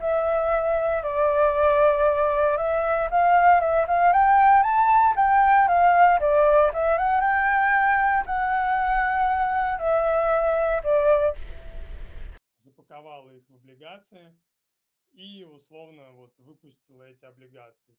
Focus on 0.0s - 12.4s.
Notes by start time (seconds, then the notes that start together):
0.00 E5
1.03 D5
2.57 E5
3.10 F5
3.60 E5
3.87 F5
4.12 G5
4.62 A5
5.16 G5
5.67 F5
6.20 D5
6.73 E5
6.98 F#5
7.20 G5
8.26 F#5
9.78 E5
10.83 D5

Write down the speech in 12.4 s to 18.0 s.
запаковала их в облигации и условно вот выпустила эти облигации.